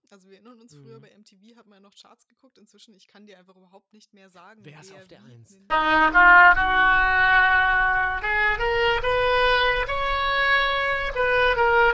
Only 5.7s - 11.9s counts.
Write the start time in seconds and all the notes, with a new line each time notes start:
5.70 D#4
6.13 F4
6.55 F#4
8.22 G#4
8.59 A#4
9.03 B4
9.87 C#5
11.15 B4
11.56 A#4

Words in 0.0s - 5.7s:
Also wir erinnern uns früher Mhm. bei MTV hat man ja noch Charts geguckt. Inzwischen, ich kann dir einfach überhaupt nicht mehr sagen, Wer ist auf der Eins?